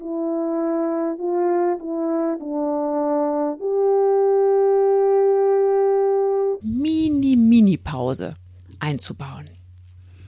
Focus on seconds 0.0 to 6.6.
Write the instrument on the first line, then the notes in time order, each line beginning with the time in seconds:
horn
0.00 E4
1.18 F4
1.79 E4
2.39 D4
3.59 G4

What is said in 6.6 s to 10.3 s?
Mini-Mini-Pause einzubauen.